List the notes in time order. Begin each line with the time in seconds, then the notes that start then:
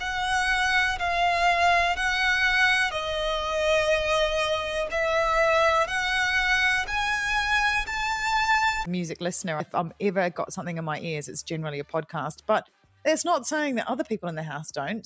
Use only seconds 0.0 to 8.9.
0.00 F#5
0.99 F5
1.96 F#5
2.91 D#5
4.91 E5
5.87 F#5
6.87 G#5
7.86 A5